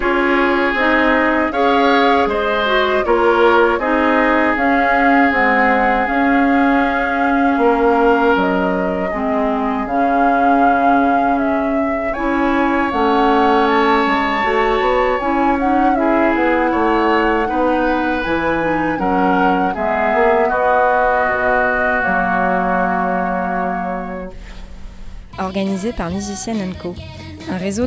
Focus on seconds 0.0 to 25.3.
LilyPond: <<
  \new Staff \with { instrumentName = "flute" } { \time 4/4 \tempo 4 = 79 cis''4 dis''4 f''4 dis''4 | cis''4 dis''4 f''4 fis''4 | f''2. dis''4~ | dis''4 f''2 e''4 |
gis''4 fis''4 a''2 | gis''8 fis''8 e''8 fis''2~ fis''8 | gis''4 fis''4 e''4 dis''4~ | dis''4 cis''2. | }
  \new Staff \with { instrumentName = "oboe" } { \time 4/4 gis'2 cis''4 c''4 | ais'4 gis'2.~ | gis'2 ais'2 | gis'1 |
cis''1~ | cis''4 gis'4 cis''4 b'4~ | b'4 ais'4 gis'4 fis'4~ | fis'1 | }
  \new Staff \with { instrumentName = "clarinet" } { \time 4/4 f'4 dis'4 gis'4. fis'8 | f'4 dis'4 cis'4 gis4 | cis'1 | c'4 cis'2. |
e'4 cis'2 fis'4 | e'8 dis'8 e'2 dis'4 | e'8 dis'8 cis'4 b2~ | b4 ais2. | }
  \new Staff \with { instrumentName = "bassoon" } { \time 4/4 cis'4 c'4 cis'4 gis4 | ais4 c'4 cis'4 c'4 | cis'2 ais4 fis4 | gis4 cis2. |
cis'4 a4. gis8 a8 b8 | cis'4. b8 a4 b4 | e4 fis4 gis8 ais8 b4 | b,4 fis2. | }
>>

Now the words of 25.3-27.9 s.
organisé par Musicienne Co. Un réseau